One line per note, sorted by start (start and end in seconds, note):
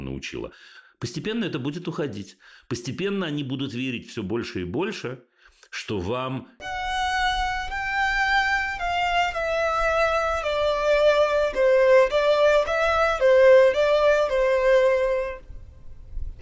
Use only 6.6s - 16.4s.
6.60 7.70 F#5
7.70 8.79 G5
8.79 9.34 F5
9.34 10.43 E5
10.43 11.53 D5
11.54 12.09 C5
12.10 12.65 D5
12.66 13.20 E5
13.20 13.74 C5
13.74 14.29 D5
14.29 15.39 C5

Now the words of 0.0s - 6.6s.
научила. Постепенно это будет уходить. Постепенно они будут верить все больше и больше, что вам